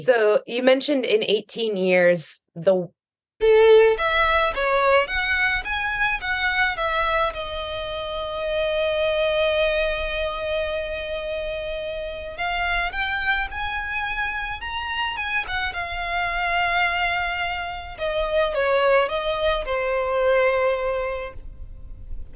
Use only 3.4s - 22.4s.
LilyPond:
\new Staff \with { instrumentName = "violin" } { \time 4/4 \tempo 4 = 107 a'4 e''4 cis''4 fis''4 | gis''4 fis''4 e''4 dis''4~ | dis''1~ | dis''1 |
f''4 g''4 gis''2 | ais''4 gis''8 fis''8 f''2~ | f''2 dis''4 cis''4 | dis''4 c''2. | }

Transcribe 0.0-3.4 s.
So you mentioned in 18 years the